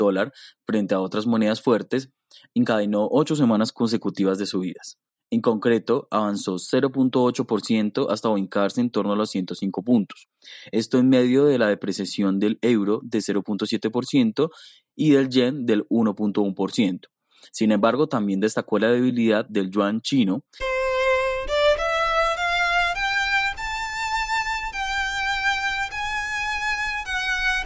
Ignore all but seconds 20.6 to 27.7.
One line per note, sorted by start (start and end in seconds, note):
20.60 21.47 C5
21.47 21.77 D5
21.78 22.36 E5
22.36 22.94 F5
22.94 23.53 G5
23.57 24.72 A5
24.72 25.89 G5
25.91 27.05 G#5
27.05 27.63 F#5